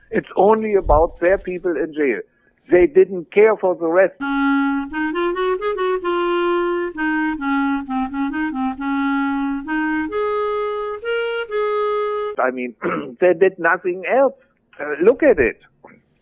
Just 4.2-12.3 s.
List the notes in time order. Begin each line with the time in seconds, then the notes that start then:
4.20 C#4
4.90 D#4
5.12 F4
5.33 F#4
5.58 G#4
5.75 F#4
6.01 F4
6.94 D#4
7.37 C#4
7.86 C4
8.09 C#4
8.30 D#4
8.51 C4
8.77 C#4
9.63 D#4
10.08 G#4
11.02 A#4
11.48 G#4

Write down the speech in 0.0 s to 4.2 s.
it's only about their people in jail. They didn't care for the rest.